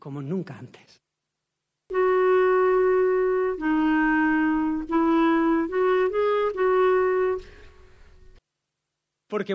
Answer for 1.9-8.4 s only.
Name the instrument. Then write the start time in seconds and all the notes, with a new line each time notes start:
clarinet
1.90 F#4
3.57 D#4
4.89 E4
5.68 F#4
6.09 G#4
6.54 F#4